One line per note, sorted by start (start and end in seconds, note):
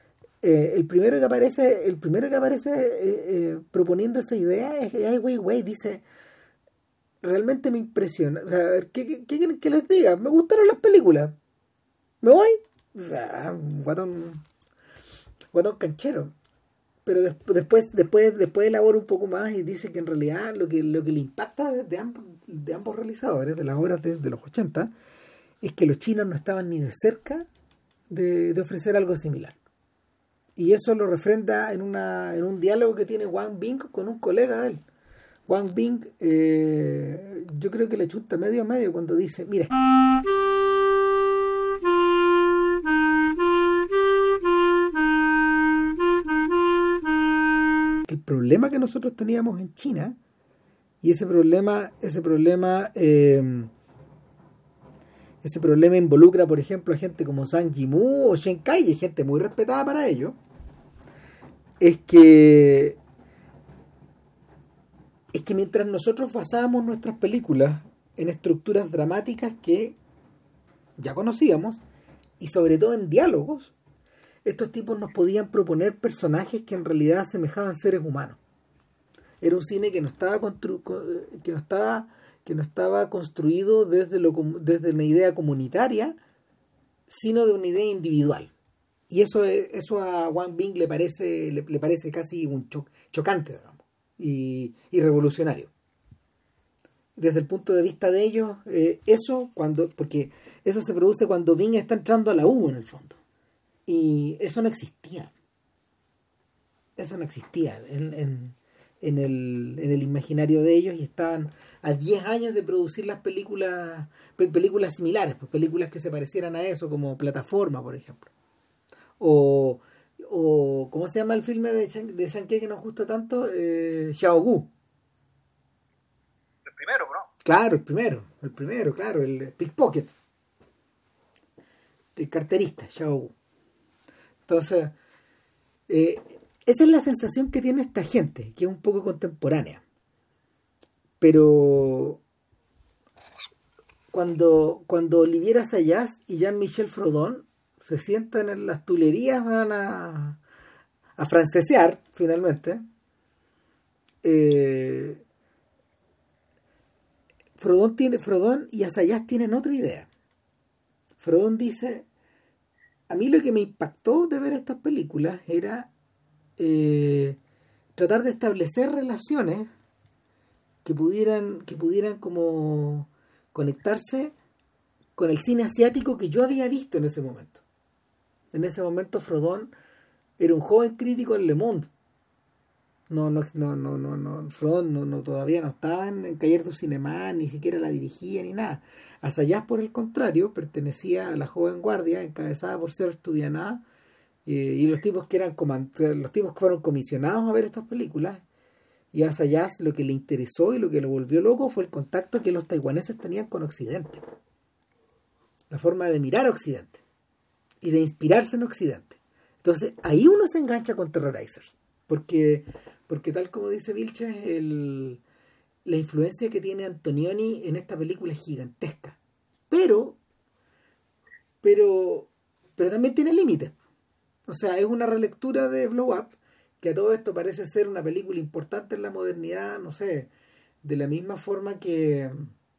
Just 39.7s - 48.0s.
39.70 40.22 C4
40.23 41.80 G4
41.81 42.82 F4
42.82 43.34 D#4
43.35 43.87 F4
43.88 44.40 G4
44.40 44.91 F4
44.91 45.95 D#4
45.95 46.21 F4
46.24 46.47 D#4
46.47 46.99 F4
47.01 48.05 D#4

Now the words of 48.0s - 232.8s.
que el problema que nosotros teníamos en China, y ese problema, ese problema eh, ese problema involucra, por ejemplo, a gente como Zhang Yimou o Shen Kai, y gente muy respetada para ello, es que es que mientras nosotros basábamos nuestras películas en estructuras dramáticas que ya conocíamos y sobre todo en diálogos, estos tipos nos podían proponer personajes que en realidad asemejaban seres humanos. Era un cine que no estaba que no estaba que no estaba construido desde, lo, desde una idea comunitaria, sino de una idea individual. Y eso, eso a Wang Bing le parece, le, parece casi un chocante y, revolucionario. Desde el punto de vista de ellos, eh, eso cuando, porque eso se produce cuando Bing está entrando a la U en el fondo. Y eso no existía. Eso no existía en, en, en, el, en el imaginario de ellos y estaban a 10 años de producir las películas, películas similares, pues películas que se parecieran a eso, como Plataforma, por ejemplo. O, o ¿cómo se llama el filme de, de Shanke que nos gusta tanto? Eh, Xiao Claro, el primero, el primero, claro, el Pickpocket. El carterista, Xiao Entonces, eh, esa es la sensación que tiene esta gente, que es un poco contemporánea. Pero cuando, cuando Oliviera Sayas y Jean-Michel Frodon se sientan en las tulerías, van a, a francesear finalmente. Eh, Frodon, tiene, y Asayas tienen otra idea. Frodon dice, a mí lo que me impactó de ver estas películas era eh, tratar de establecer relaciones que pudieran, que pudieran como conectarse con el cine asiático que yo había visto en ese momento. En ese momento Frodon era un joven crítico en Le Monde. No, no, no, no, no, no. Frodon no, no, todavía no estaba en, en Cayer du Cinema, ni siquiera la dirigía ni nada. Asayas, por el contrario, pertenecía a la joven guardia encabezada por Serge Tudianá eh, y los tipos que eran los tipos que fueron comisionados a ver estas películas y a Sayas lo que le interesó y lo que lo volvió loco fue el contacto que los taiwaneses tenían con Occidente. La forma de mirar a Occidente y de inspirarse en Occidente. Entonces ahí uno se engancha con Terrorizers. Porque, porque tal como dice Vilches, el, la influencia que tiene Antonioni en esta película es gigantesca. Pero, pero, pero también tiene límites. O sea, es una relectura de Blow Up que todo esto parece ser una película importante en la modernidad, no sé, de la misma forma que